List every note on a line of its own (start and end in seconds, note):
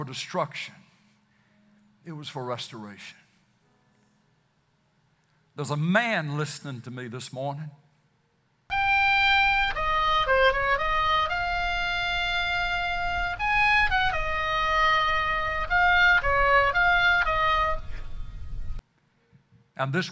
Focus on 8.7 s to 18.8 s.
8.70 9.73 G5
9.75 10.26 D#5
10.26 10.52 C5
10.52 10.77 C#5
10.77 11.29 D#5
11.29 13.36 F5
13.39 13.90 G#5
13.90 14.12 F#5
14.12 15.67 D#5
15.69 16.21 F5
16.22 16.73 C#5
16.73 17.25 F5
17.25 17.76 D#5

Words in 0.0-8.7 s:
destruction, it was for restoration. There's a man listening to me this morning